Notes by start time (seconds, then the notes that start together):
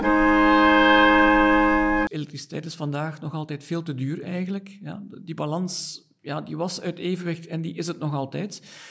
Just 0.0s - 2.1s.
0.00 G#3 D#4 C5 G#5